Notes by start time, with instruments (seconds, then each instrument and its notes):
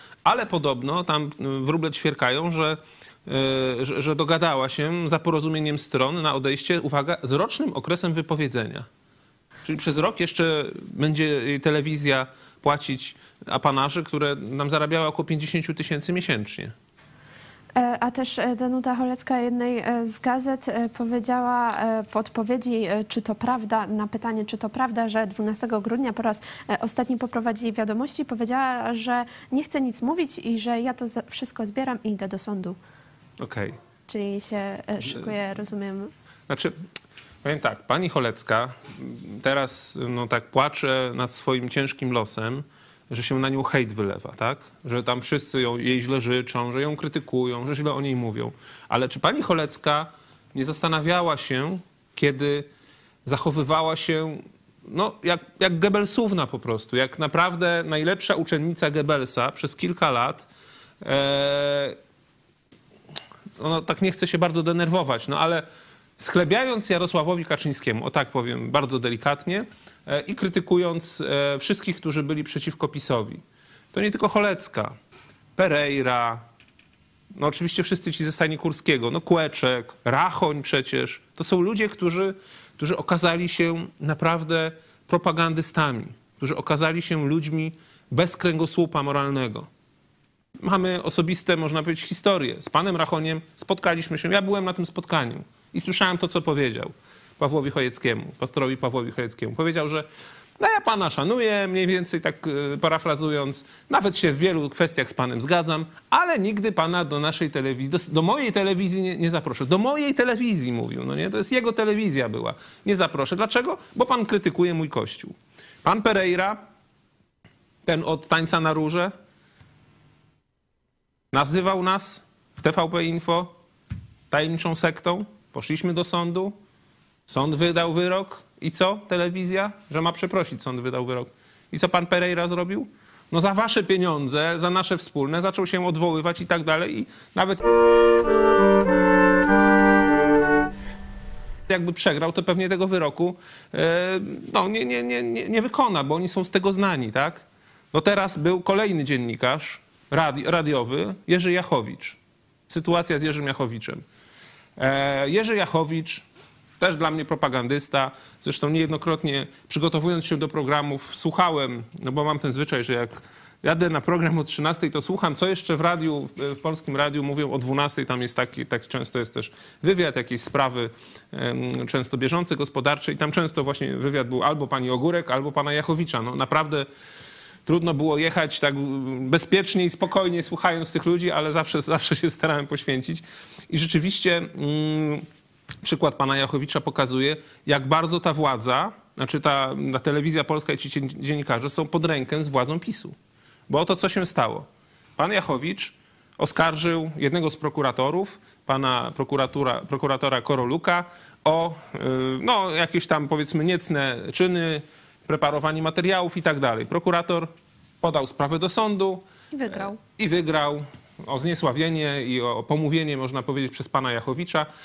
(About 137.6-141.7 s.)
137.60 bassoon A#3, clarinet F4, oboe A#4, flute D5
138.22 bassoon A3, oboe D4, clarinet G4, flute A#4
138.56 bassoon G3
138.84 bassoon F#3, clarinet D4, oboe A4, flute C5
139.46 bassoon G3, oboe G4, flute A#4
140.05 bassoon D3, flute A4
140.39 oboe F#4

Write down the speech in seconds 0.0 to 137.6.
ale podobno tam wróble ćwierkają, że e, że, że, dogadała się za porozumieniem stron na odejście, uwaga, z rocznym okresem wypowiedzenia. Czyli przez rok jeszcze będzie telewizja płacić apanarzy, które nam zarabiały około 50 tysięcy miesięcznie. E, a też e, Danuta Cholecka jednej e, z gazet powiedziała w odpowiedzi, czy to prawda, na pytanie, czy to prawda, że 12 grudnia po raz ostatni poprowadzi wiadomości, powiedziała, że nie chce nic mówić i że ja to wszystko zbieram i idę do sądu. Okej. Okay. Czyli się szykuje, rozumiem. Znaczy, powiem tak, pani Cholecka teraz no, tak płacze nad swoim ciężkim losem że się na nią hejt wylewa, tak? Że tam wszyscy ją, jej źle życzą, że ją krytykują, że źle o niej mówią. Ale czy pani Cholecka nie zastanawiała się, kiedy zachowywała się no, jak, jak Goebbelsówna po prostu, jak naprawdę najlepsza uczennica Goebbelsa przez kilka lat. E, no, tak nie chce się bardzo denerwować, no ale schlebiając Jarosławowi Kaczyńskiemu, o tak powiem bardzo delikatnie, e, i krytykując e, wszystkich, którzy byli przeciwko PiSowi. To nie tylko Cholecka, Pereira, no oczywiście wszyscy ci ze stajni Kurskiego, no Kłeczek, Rachoń przecież. To są ludzie, którzy, którzy okazali się naprawdę propagandystami, którzy okazali się ludźmi bez kręgosłupa moralnego. Mamy osobiste, można powiedzieć, historie. Z panem Rachoniem spotkaliśmy się, ja byłem na tym spotkaniu. I słyszałem to, co powiedział Pawłowi Chojeckiemu, pastorowi Pawłowi Chojeckiemu. Powiedział, że no ja pana szanuję, mniej więcej tak e, parafrazując, nawet się w wielu kwestiach z panem zgadzam, ale nigdy pana do naszej telewizji, do, do mojej telewizji nie, nie, zaproszę. Do mojej telewizji mówił, no nie? To jest jego telewizja była. Nie zaproszę. Dlaczego? Bo pan krytykuje mój kościół. Pan Pereira, ten od tańca na róże, nazywał nas w TVP Info tajemniczą sektą. Poszliśmy do sądu, sąd wydał wyrok i co? Telewizja, że ma przeprosić, sąd wydał wyrok. I co pan Pereira zrobił? no za wasze pieniądze, za nasze wspólne, zaczął się odwoływać i tak dalej i nawet